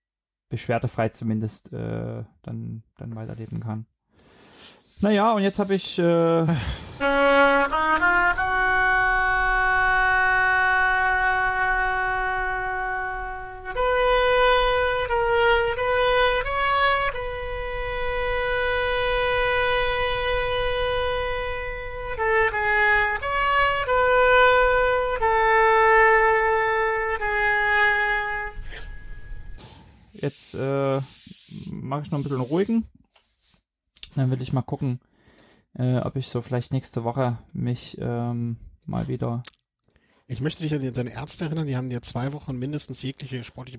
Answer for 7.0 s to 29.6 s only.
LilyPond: \new Staff \with { instrumentName = "oboe" } { \time 4/4 \tempo 4 = 89 cis'4 dis'8 f'8 fis'2~ | fis'1~ | fis'2 b'2 | ais'4 b'4 cis''4 b'4~ |
b'1~ | b'2~ b'8 a'8 gis'4 | cis''4 b'2 a'4~ | a'2 gis'2 | }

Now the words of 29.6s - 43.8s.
jetzt äh, mache ich noch ein bisschen ruhigen. Dann will ich mal gucken, äh, ob ich so vielleicht nächste Woche mich ähm, mal wieder. Ich möchte dich an deine Ärzte erinnern, die haben dir zwei Wochen mindestens jegliche sportliche